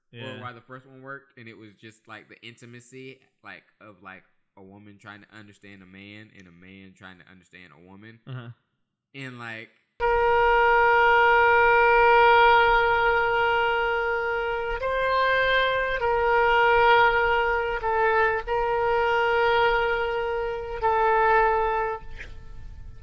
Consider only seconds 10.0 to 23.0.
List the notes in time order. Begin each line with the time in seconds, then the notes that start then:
10.00 A#4
14.80 C5
15.99 A#4
17.82 A4
18.47 A#4
20.81 A4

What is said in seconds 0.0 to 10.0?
Yeah. or why the first one worked and it was just like the intimacy like of like a woman trying to understand a man and a man trying to understand a woman Uh-huh. and like